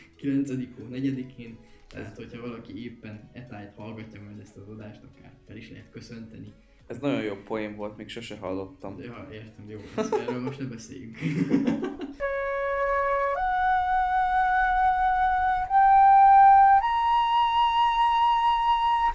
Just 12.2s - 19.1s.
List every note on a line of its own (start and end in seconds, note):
12.20 13.35 C#5
13.35 15.66 F#5
15.67 16.80 G5
16.80 19.11 A#5